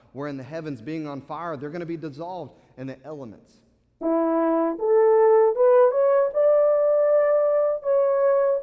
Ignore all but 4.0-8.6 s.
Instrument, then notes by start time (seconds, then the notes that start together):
horn
4.01 E4
4.78 A4
5.55 B4
5.91 C#5
6.33 D5
7.83 C#5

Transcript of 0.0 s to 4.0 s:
wherein the heavens being on fire, they're going to be dissolved, and the elements